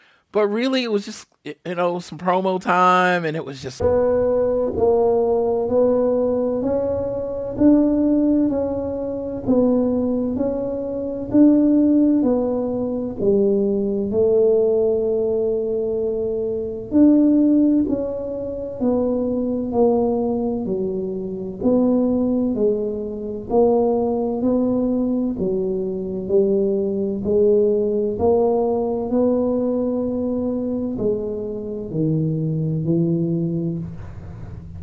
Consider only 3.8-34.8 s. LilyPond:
\new Staff \with { instrumentName = "tuba" } { \time 4/4 \tempo 4 = 64 b4 ais4 b4 cis'4 | d'4 cis'4 b4 cis'4 | d'4 b4 g4 a4~ | a2 d'4 cis'4 |
b4 ais4 fis4 b4 | gis4 ais4 b4 fis4 | g4 gis4 ais4 b4~ | b4 gis4 dis4 e4 | }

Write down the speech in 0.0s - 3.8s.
but really it was just you know some promo time, and it was just